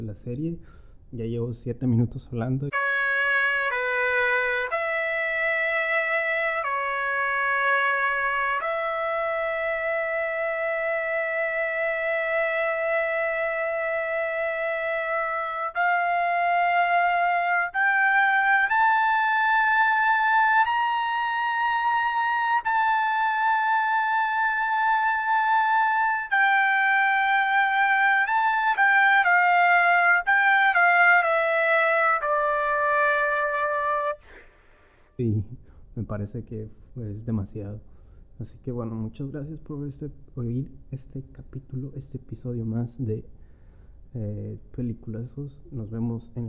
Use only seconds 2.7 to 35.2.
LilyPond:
\new Staff \with { instrumentName = "trumpet" } { \time 4/4 \tempo 4 = 61 cis''4 b'4 e''2 | cis''2 e''2~ | e''1~ | e''4~ e''16 f''2 g''8.~ |
g''16 a''2 ais''4.~ ais''16~ | ais''16 a''2.~ a''8. | g''2 a''8 g''8 f''4 | g''8 f''8 e''4 d''2 | }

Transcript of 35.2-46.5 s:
y me parece que es demasiado. Así que bueno, muchas gracias por este, oír este capítulo, este episodio más de eh, Nos vemos en